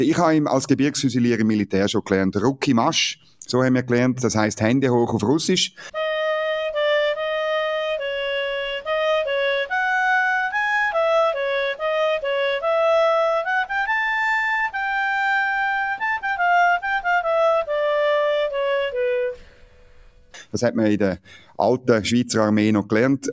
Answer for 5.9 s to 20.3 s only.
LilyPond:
\new Staff \with { instrumentName = "clarinet" } { \time 4/4 \tempo 4 = 143 dis''2 d''4 dis''4~ | dis''4 cis''2 dis''4 | cis''4 fis''2 gis''4 | e''4 cis''4 dis''4 cis''4 |
e''2 fis''8 g''8 a''4~ | a''4 g''2. | a''8 g''8 f''4 g''8 f''8 e''4 | d''2 cis''4 b'4 | }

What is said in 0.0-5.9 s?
Ich habe als Gebirgsfüsilier im Militär schon gelernt, Rucki Masch. So haben wir gelernt. Das heißt Hände hoch auf Russisch.